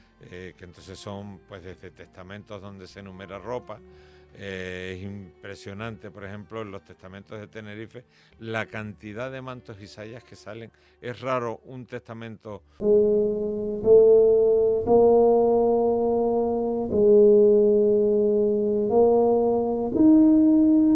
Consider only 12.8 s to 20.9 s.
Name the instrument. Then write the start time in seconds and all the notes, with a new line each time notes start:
tuba
12.80 G#3
13.83 A3
14.86 A#3
16.91 G#3
18.89 A#3
19.95 D#4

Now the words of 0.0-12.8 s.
eh, que entonces son pues desde testamentos donde se enumera ropa. Eh, es impresionante, por ejemplo, en los testamentos de Tenerife, la cantidad de mantos y sayas que salen. Es raro un testamento